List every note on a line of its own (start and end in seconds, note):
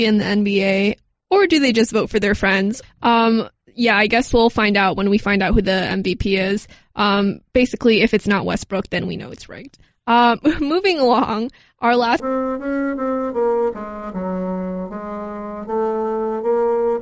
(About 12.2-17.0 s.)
12.20 12.58 C4
12.58 12.96 C#4
12.96 13.33 C4
13.33 13.71 A#3
13.73 14.12 G#3
14.13 14.89 F#3
14.89 15.66 G#3
15.66 16.42 A3
16.42 17.00 A#3